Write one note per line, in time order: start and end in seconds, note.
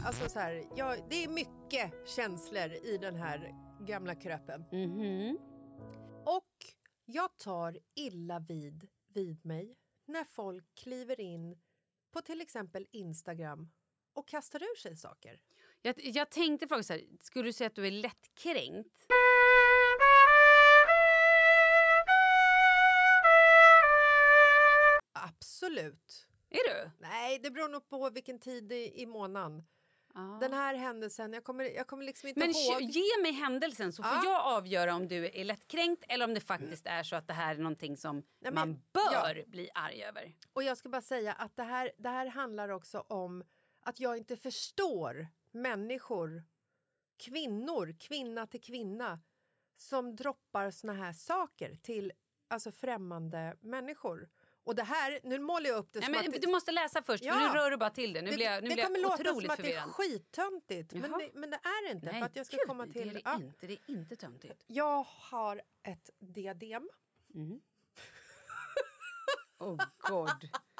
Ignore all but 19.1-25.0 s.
19.10 19.98 B4
19.99 20.26 C#5
20.26 20.85 D5
20.87 22.05 E5
22.07 23.23 F#5
23.23 23.82 E5
23.82 24.99 D5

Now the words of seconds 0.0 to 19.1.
Alltså så här, jag, det är mycket känslor i den här gamla kröpen. Mhm. Och jag tar illa vid, vid mig när folk kliver in på till exempel Instagram och kastar ur sig saker. Jag, jag tänkte fråga så här, skulle du säga att du är lättkränkt?